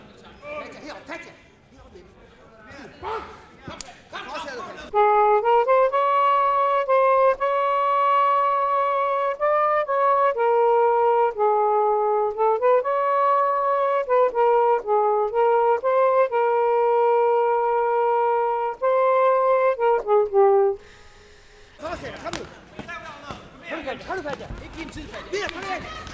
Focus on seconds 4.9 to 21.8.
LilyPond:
\new Staff \with { instrumentName = "saxophone" } { \time 4/4 \tempo 4 = 121 gis'4 ais'8 c''8 cis''2 | c''4 cis''2.~ | cis''4 d''4 cis''4 ais'4~ | ais'4 gis'2 a'8 b'8 |
cis''2~ cis''8 b'8 ais'4 | gis'4 ais'4 c''4 ais'4~ | ais'1 | c''2 ais'8 gis'8 g'4 | }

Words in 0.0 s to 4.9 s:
Fatja, herop. Fatja. Herop, baby. Fortsæt, Fatja.